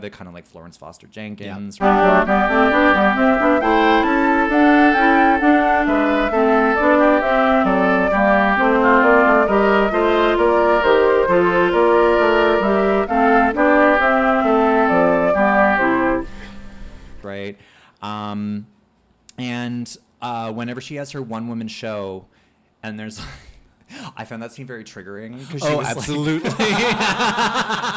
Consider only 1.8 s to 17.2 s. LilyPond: <<
  \new Staff \with { instrumentName = "flute" } { \time 4/4 \tempo 4 = 133 g'4 d''2 e''4 | g''4 a''4 fis''4 g''4 | fis''4 e''2 d''4 | e''4 d''2 c''4 |
d''4 dis''2 d''4 | c''2 d''2 | e''4 f''4 d''4 e''4~ | e''4 d''2 c''4 | }
  \new Staff \with { instrumentName = "oboe" } { \time 4/4 d'4 g'2. | c''4 a'2.~ | a'4 b'4 a'4. g'8~ | g'4 a'4 g'4. f'8~ |
f'4 ais'4 c''4 ais'4~ | ais'4 a'4 ais'2~ | ais'4 a'4 g'2 | a'2 g'2 | }
  \new Staff \with { instrumentName = "clarinet" } { \time 4/4 b8 a8 b8 c'8 d'8 b8 c'8 d'8 | e'2 d'4 e'4 | d'2 c'4 d'4 | c'2 ais4 c'4~ |
c'4 g'4 f'2 | g'4 f'2. | g'4 c'4 d'4 c'4~ | c'2 b4 e'4 | }
  \new Staff \with { instrumentName = "bassoon" } { \time 4/4 g8 fis8 g8 a8 b8 g8 c'8 b8 | a4 cis'4 d'4 cis'4 | d'4 gis4 a4 b4 | c'4 fis4 g4 a4 |
ais8 a8 g4 a4 ais4 | dis4 f4 ais4 a4 | g4 a4 b4 c'4 | a4 f4 g4 c4 | }
>>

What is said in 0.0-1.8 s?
it, kind of like Florence Foster Jenkins,